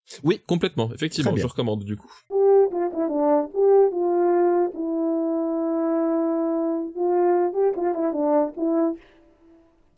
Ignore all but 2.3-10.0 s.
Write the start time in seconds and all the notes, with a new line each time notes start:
2.30 G4
2.71 F4
2.93 E4
3.08 D4
3.53 G4
3.91 F4
4.73 E4
6.95 F4
7.53 G4
7.76 F4
7.94 E4
8.12 D4
8.56 E4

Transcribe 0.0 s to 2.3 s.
oui complètement effectivement je recommande du coup